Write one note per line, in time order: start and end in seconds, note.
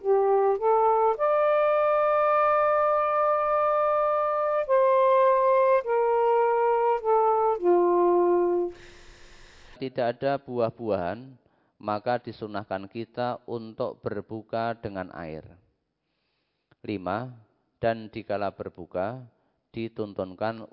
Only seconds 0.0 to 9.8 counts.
0.00 0.57 G4
0.57 1.16 A4
1.17 4.66 D5
4.67 5.83 C5
5.83 7.00 A#4
7.00 7.57 A4
7.57 8.74 F4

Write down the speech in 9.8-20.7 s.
tidak ada buah-buahan, maka disunahkan kita untuk berbuka dengan air. Lima, dan dikala berbuka dituntunkan